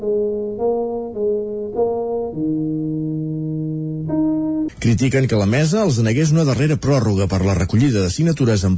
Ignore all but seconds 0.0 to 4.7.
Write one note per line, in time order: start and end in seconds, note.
0.00 0.58 G#3
0.58 1.14 A#3
1.14 1.72 G#3
1.75 2.32 A#3
2.32 4.07 D#3
4.08 4.67 D#4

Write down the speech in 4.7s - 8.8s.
Critiquen que la mesa els negués una darrera pròrroga per la recollida de signatures en